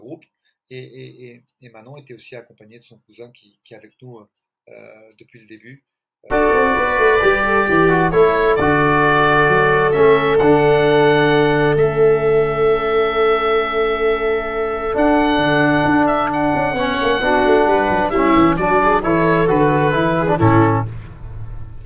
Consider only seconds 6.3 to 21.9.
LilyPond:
<<
  \new Staff \with { instrumentName = "oboe" } { \time 4/4 \tempo 4 = 132 d''1 | cis''4 d''2. | e''4 fis''2. | e''1~ |
e''2. fis''4~ | fis''4. e''8 fis''2~ | fis''2 e''4 d''4 | cis''4 b'2 a'4 | }
  \new Staff \with { instrumentName = "viola" } { \time 4/4 a'4 b'4. a'8 g'4 | a'1~ | a'1~ | a'1~ |
a'1~ | a'2. cis''4 | fis'4 b'4 e'4 fis'8 gis'8 | a'2~ a'8 gis'8 e'4 | }
  \new Staff \with { instrumentName = "trombone" } { \time 4/4 fis'2 g'4. fis'8 | e'4 fis'2. | cis'4 d'2. | cis'1~ |
cis'2. d'4~ | d'2. cis'4 | d'2 cis'4 d'4 | e'4 fis'4 e'8. d'16 cis'4 | }
  \new Staff \with { instrumentName = "tuba" } { \time 4/4 d'8 c'8 b8 a8 g4 e4 | a4 d2 fis4 | a4 d2. | a1~ |
a2. d'4 | d4 d'4. cis'8 b8 ais8 | b8 a8 g8 fis8 g8 e8 fis4 | e4 d4 e4 a,4 | }
>>